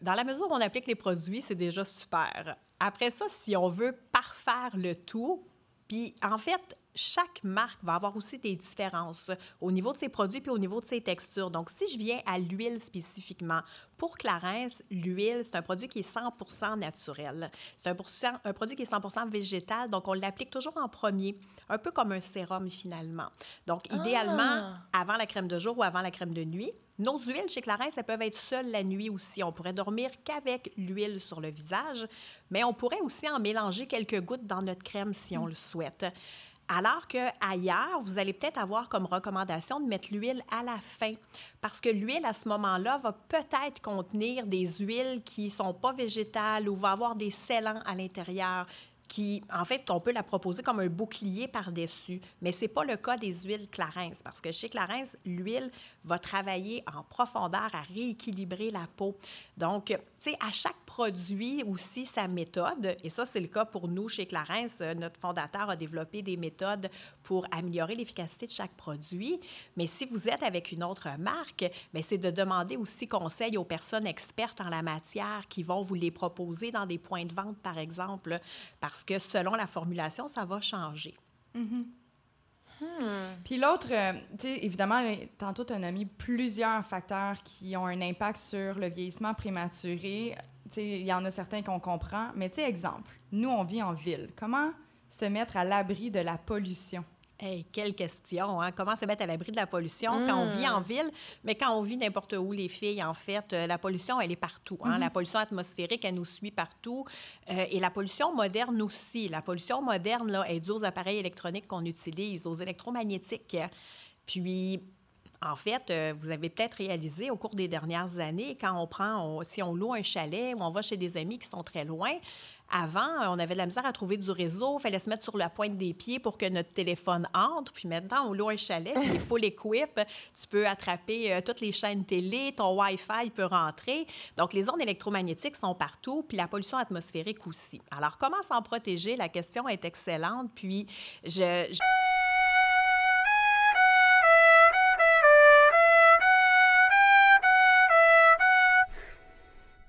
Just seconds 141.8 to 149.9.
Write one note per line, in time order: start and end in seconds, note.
141.80 143.25 F#5
143.25 143.74 G#5
143.74 144.22 F#5
144.22 144.71 E5
144.72 144.96 F#5
144.98 145.22 E5
145.22 145.70 D5
145.71 146.19 E5
146.20 146.90 F#5
146.90 147.39 G5
147.42 147.89 F#5
147.89 148.37 E5
148.39 148.87 F#5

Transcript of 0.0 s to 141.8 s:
dans la mesure où on applique les produits, c'est déjà super. Après ça, si on veut parfaire le tout, puis en fait, chaque marque va avoir aussi des différences au niveau de ses produits puis au niveau de ses textures. Donc, si je viens à l'huile spécifiquement, pour Clarence, l'huile, c'est un produit qui est 100% naturel. C'est un, un, produit qui est 100% végétal, donc on l'applique toujours en premier, un peu comme un sérum finalement. Donc, ah! idéalement, avant la crème de jour ou avant la crème de nuit. Nos huiles chez Clarence, elles peuvent être seules la nuit aussi. On pourrait dormir qu'avec l'huile sur le visage, mais on pourrait aussi en mélanger quelques gouttes dans notre crème si on le souhaite. Alors qu'ailleurs, vous allez peut-être avoir comme recommandation de mettre l'huile à la fin, parce que l'huile à ce moment-là va peut-être contenir des huiles qui sont pas végétales ou va avoir des scellants à l'intérieur qui, en fait, on peut la proposer comme un bouclier par-dessus. Mais ce n'est pas le cas des huiles Clarence, parce que chez Clarence, l'huile va travailler en profondeur à rééquilibrer la peau. Donc, tu sais, à chaque produit aussi sa méthode, et ça, c'est le cas pour nous chez Clarence. Euh, notre fondateur a développé des méthodes pour améliorer l'efficacité de chaque produit. Mais si vous êtes avec une autre marque, ben, c'est de demander aussi conseil aux personnes expertes en la matière qui vont vous les proposer dans des points de vente, par exemple, parce que selon la formulation, ça va changer. Mm-hmm. Hmm. Puis l'autre, euh, tu sais, évidemment, tantôt, tu as plusieurs facteurs qui ont un impact sur le vieillissement prématuré. Tu sais, il y en a certains qu'on comprend. Mais tu sais, exemple, nous, on vit en ville. Comment se mettre à l'abri de la pollution? Hey, quelle question! Hein? Comment se mettre à l'abri de la pollution quand on vit en ville? Mais quand on vit n'importe où, les filles, en fait, euh, la pollution, elle est partout. Hein? La mhm. pollution atmosphérique, elle nous suit partout. Euh, et la pollution moderne aussi. La pollution moderne, là, est due aux appareils électroniques qu'on utilise, aux électromagnétiques. Puis, En fait, euh, vous avez peut-être réalisé au cours des dernières années, quand on prend, si on loue un chalet ou on va chez des amis qui sont très loin, avant, on avait de la misère à trouver du réseau. Il fallait se mettre sur la pointe des pieds pour que notre téléphone entre. Puis maintenant, on loue un chalet, il faut l'équip. Tu peux attraper euh, toutes les chaînes télé, ton Wi-Fi peut rentrer. Donc, les ondes électromagnétiques sont partout, puis la pollution atmosphérique aussi. Alors, comment s'en protéger? La question est excellente. Puis, je,